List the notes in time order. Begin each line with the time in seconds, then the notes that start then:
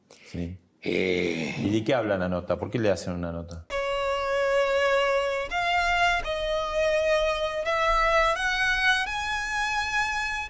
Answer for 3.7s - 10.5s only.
3.70 C#5
5.50 F5
6.24 D#5
7.65 E5
8.35 F#5
9.06 G#5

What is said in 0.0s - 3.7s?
Sí. Eh, ¿Y de qué habla la nota? ¿Por qué le hacen una nota?